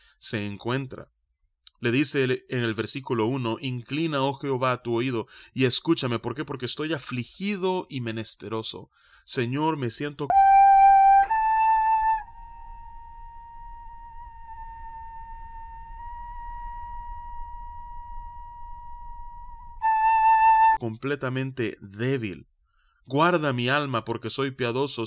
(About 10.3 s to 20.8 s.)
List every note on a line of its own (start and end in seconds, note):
10.30 11.25 G5
11.28 12.20 A5
12.20 19.81 A#5
19.81 20.76 A5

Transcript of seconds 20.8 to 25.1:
completamente débil. Guarda mi alma porque soy piadoso.